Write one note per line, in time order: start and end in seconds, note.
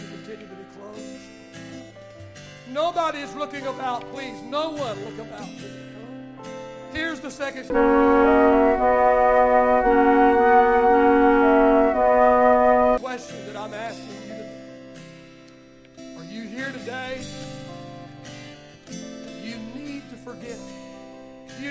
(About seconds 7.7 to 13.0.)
7.70 8.77 A#3
7.70 8.75 C#4
7.70 12.98 F#4
7.70 8.24 C#5
8.24 8.50 D#5
8.50 8.77 E5
8.76 9.81 B3
8.76 9.82 B3
8.76 9.81 D#5
9.81 11.93 A#3
9.81 10.36 C#4
9.81 11.39 F#5
10.36 10.88 B3
10.88 11.93 C#4
11.41 11.93 E5
11.93 12.98 B3
11.93 12.98 D#5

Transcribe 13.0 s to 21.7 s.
question that I'm asking you today. Are you here today? You need to forgive. You